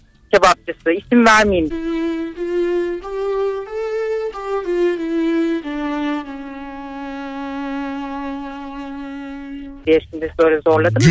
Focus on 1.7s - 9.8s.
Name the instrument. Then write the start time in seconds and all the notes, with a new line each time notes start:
viola
1.70 E4
2.36 F4
3.02 G4
3.66 A4
4.33 G4
4.64 F4
4.97 E4
5.63 D4
6.24 C#4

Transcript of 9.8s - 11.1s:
diye şimdi böyle zorladım